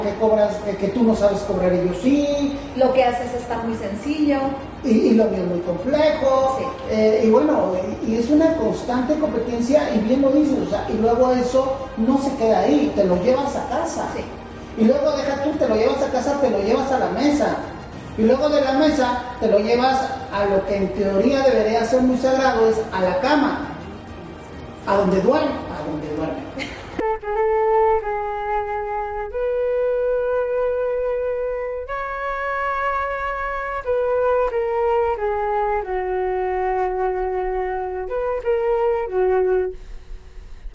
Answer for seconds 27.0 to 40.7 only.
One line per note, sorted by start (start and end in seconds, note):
27.00 27.16 A4
27.22 27.35 G#4
27.35 28.00 A4
28.01 29.31 G#4
29.31 31.87 B4
31.87 33.83 C#5
33.84 34.50 B4
34.51 35.16 A#4
35.17 35.82 G#4
35.83 38.08 F#4
38.08 38.41 B4
38.43 39.07 A#4
39.07 39.72 F#4